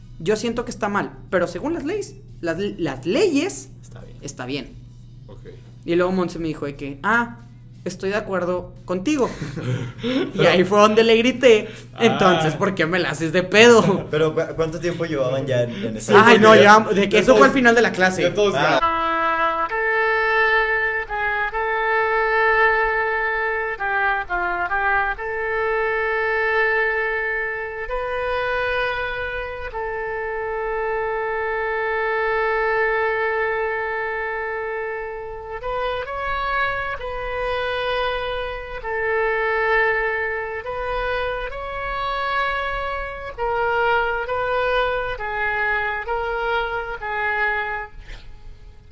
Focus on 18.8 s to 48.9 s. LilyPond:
\new Staff \with { instrumentName = "oboe" } { \time 4/4 \tempo 4 = 66 e'4 a'4. gis'8 a'4~ | a'4. g'8 f'8 g'8 a'4~ | a'2 b'2 | a'1~ |
a'2~ a'8 b'8 cis''4 | b'2 a'2 | b'4 cis''2 ais'4 | b'4 gis'4 ais'4 gis'4 | }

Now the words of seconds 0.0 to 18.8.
yo siento que está mal. Pero según las leyes, las, las leyes, Está bien. está bien. Y luego Monse me dijo de que, ah, estoy de acuerdo contigo. y ahí fue donde le grité. Entonces, Ah. ¿por qué me la haces de pedo? Pero ¿cu- ¿cuánto tiempo llevaban ya en, en esa Ay, no, de que Ya eso fue al final de la clase. Ya todos Ah.